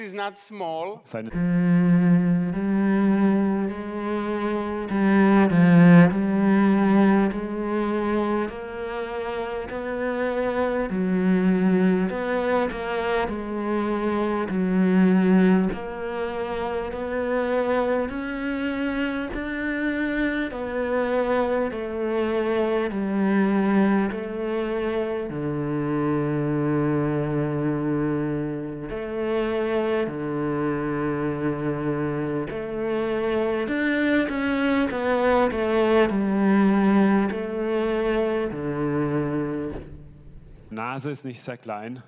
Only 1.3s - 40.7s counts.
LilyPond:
\new Staff \with { instrumentName = "cello" } { \time 4/4 \tempo 4 = 50 f4 g4 gis4 g8 f8 | g4 gis4 ais4 b4 | fis4 b8 ais8 gis4 fis4 | ais4 b4 cis'4 d'4 |
b4 a4 g4 a4 | d2. a4 | d2 a4 d'8 cis'8 | b8 a8 g4 a4 d4 | }